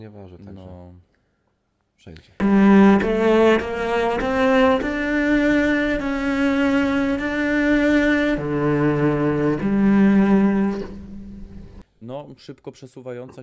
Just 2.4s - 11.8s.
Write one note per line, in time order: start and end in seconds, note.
2.40 3.00 G3
3.02 3.60 A3
3.60 4.20 A#3
4.21 4.81 C4
4.81 6.00 D4
6.00 7.19 C#4
7.19 8.37 D4
8.37 9.57 D3
9.61 10.81 G3